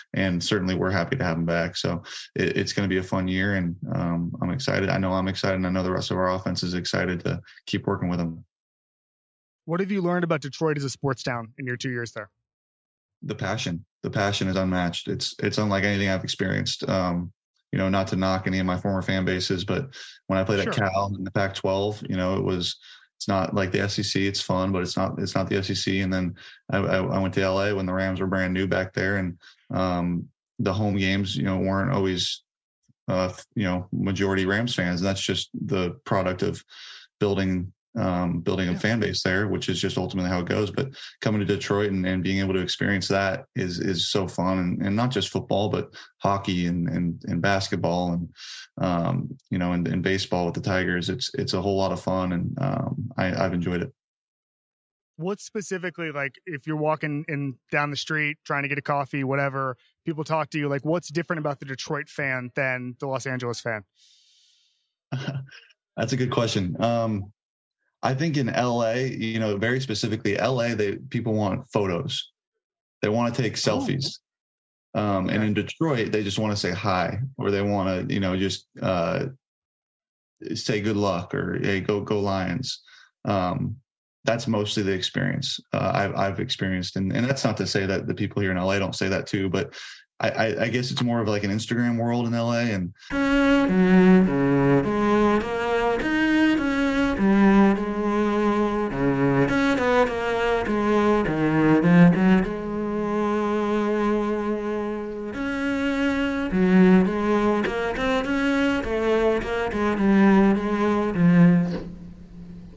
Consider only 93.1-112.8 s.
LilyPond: \new Staff \with { instrumentName = "cello" } { \time 4/4 \tempo 4 = 103 cis'4 fis4 cis4 gis4 | ais4 dis'4 cis'4 g4 | gis2 cis4 cis'8 b8 | ais4 gis4 dis4 f8 fis8 |
gis1~ | gis4 cis'2 fis4 | gis4 ais8 c'8 cis'4 a4 | ais8 gis8 g4 gis4 f4 | }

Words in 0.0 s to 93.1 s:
and certainly we're happy to have him back. So it, it's going to be a fun year, and um, I'm excited. I know I'm excited, and I know the rest of our offense is excited to keep working with him. What have you learned about Detroit as a sports town in your two years there? The passion, the passion is unmatched. It's it's unlike anything I've experienced. Um, you know, not to knock any of my former fan bases, but when I played sure. at Cal in the Pac-12, you know, it was it's not like the SEC. It's fun, but it's not it's not the SEC. And then I, I went to LA when the Rams were brand new back there, and um, the home games, you know, weren't always uh, you know majority Rams fans. And that's just the product of building um, building a yeah. fan base there, which is just ultimately how it goes. But coming to Detroit and, and being able to experience that is is so fun, and, and not just football, but hockey and and, and basketball, and um, you know, and, and, baseball with the Tigers. It's it's a whole lot of fun, and um, I, I've enjoyed it. What specifically, like, if you're walking in down the street trying to get a coffee, whatever, people talk to you, like, what's different about the Detroit fan than the Los Angeles fan? That's a good question. Um, I think in LA, you know, very specifically LA, they people want photos. They want to take oh, selfies. Oh. Um, and in Detroit, they just want to say hi or they want to, you know, just uh, say good luck or hey, go go Lions. Um, that's mostly the experience uh, I've, I've experienced, and, and that's not to say that the people here in LA don't say that too, but I, I, I guess it's more of like an Instagram world in LA, and